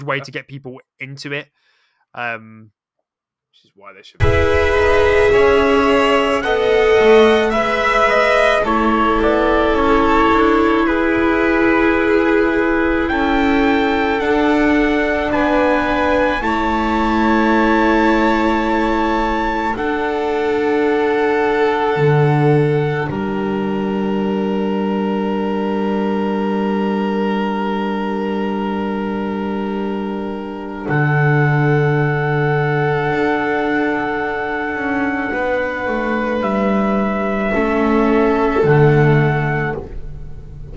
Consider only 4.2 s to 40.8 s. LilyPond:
<<
  \new Staff \with { instrumentName = "trumpet" } { \time 4/4 \tempo 4 = 54 e''2 fis''4 e''8 dis''8 | cis''8 d''8 cis''4 b'2 | g''4 fis''4 gis''4 a''4~ | a''2 fis''2~ |
fis''4 g''2.~ | g''1 | fis''1~ | fis''4 e''2 fis''4 | }
  \new Staff \with { instrumentName = "violin" } { \time 4/4 b'4 cis''4 dis''4 e''4 | a'2 gis'2 | a'2 b'4 cis''4~ | cis''2 a'2~ |
a'4 ais'2.~ | ais'1 | a'1 | b'2 a'2 | }
  \new Staff \with { instrumentName = "viola" } { \time 4/4 gis'2 a'4 b'4 | e'1~ | e'4 d'2 e'4~ | e'2 d'2~ |
d'1~ | d'1~ | d'1~ | d'2 cis'4 a4 | }
  \new Staff \with { instrumentName = "double bass" } { \time 4/4 e'8 dis'8 cis'4 b8 a8 gis4 | a8 b8 cis'8 d'8 e'2 | cis'4 d'4 b4 a4~ | a2 d'2 |
d4 g2.~ | g1 | d2 d'4. cis'8 | b8 a8 g4 a4 d4 | }
>>